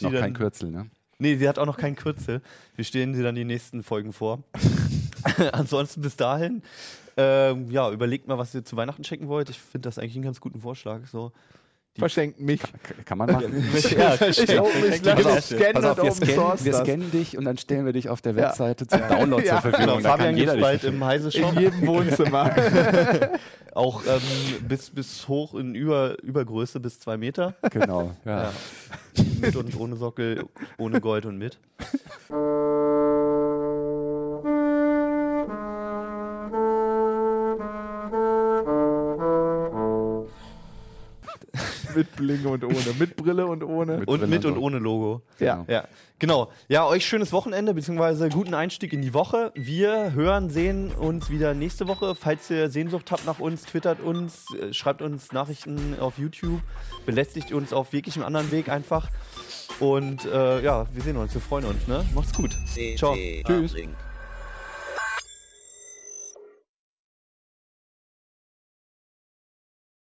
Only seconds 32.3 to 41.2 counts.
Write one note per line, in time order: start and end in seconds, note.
32.30 34.41 D3
34.42 35.47 D4
35.47 36.51 G#3
36.51 37.56 A3
37.57 38.10 G#3
38.10 38.63 A3
38.64 39.16 D3
39.17 39.69 E3
39.70 40.23 A2